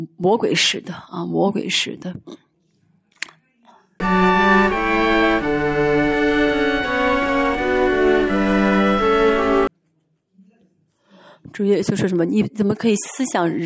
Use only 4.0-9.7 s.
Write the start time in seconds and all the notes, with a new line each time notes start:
4.00 F#3 F#4 D5 A5
4.34 G3
4.68 A3 E4 C#5 G5
5.39 D3 D4 A4 F#5
6.13 D4
6.49 C#4
6.84 B3 C#4 C#5
7.24 A#3
7.54 B3 D4 F#4
7.90 A3
8.28 G3 B4 E5
8.99 A3 C#4 A4
9.36 G4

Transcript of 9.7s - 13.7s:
主耶稣说什么？你怎么可以思想